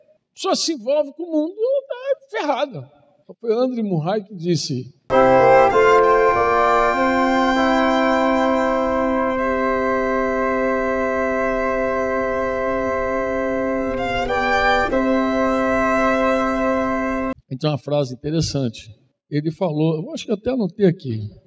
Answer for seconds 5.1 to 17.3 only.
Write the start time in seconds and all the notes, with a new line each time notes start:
5.10 C4 E4 G4 C5
5.39 A#3
5.69 A3 F4 C5 F5
6.03 G5
6.34 A#3 D5
6.92 C4 C5
7.55 E4
9.36 G4 E5
13.97 F5
14.25 B3 D5 G5
14.90 C4 C5 E5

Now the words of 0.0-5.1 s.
Só se envolve com o mundo, está ferrada. Foi André Murray que disse,